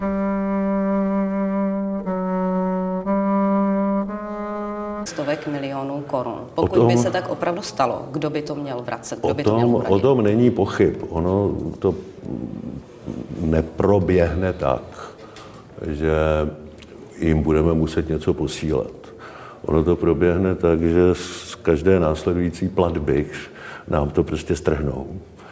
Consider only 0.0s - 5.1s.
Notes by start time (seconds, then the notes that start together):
0.00 G3
2.04 F#3
3.04 G3
4.07 G#3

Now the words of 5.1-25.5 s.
stovek milionů korun. Pokud tom, by se tak opravdu stalo, kdo by to měl vracet? Kdo o, by tom, to měl o tom není pochyb. Ono to neproběhne tak, že jim budeme muset něco posílat. Ono to proběhne tak, že z každé následující platby nám to prostě strhnou.